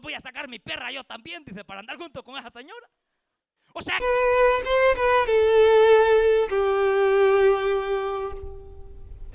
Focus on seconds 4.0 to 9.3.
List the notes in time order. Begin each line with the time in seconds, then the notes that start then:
4.00 B4
4.64 C5
4.95 B4
5.26 A4
6.49 G4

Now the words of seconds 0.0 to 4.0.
voy a sacar mi perra yo también, dice, para andar junto con esa señora. O sea